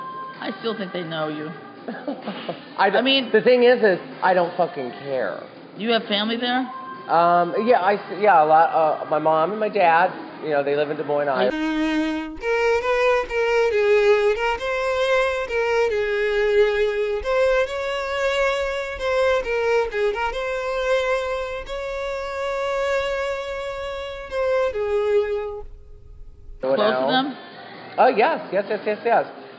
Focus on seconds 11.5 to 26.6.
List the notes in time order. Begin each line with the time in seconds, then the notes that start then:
11.50 D#4
12.41 A#4
12.81 B4
13.29 A#4
13.71 G#4
14.35 A#4
14.59 C5
15.48 A#4
15.90 G#4
17.23 C5
17.66 C#5
18.98 C5
19.44 A#4
19.91 G#4
20.13 A#4
20.32 C5
21.66 C#5
24.29 C5
24.73 G#4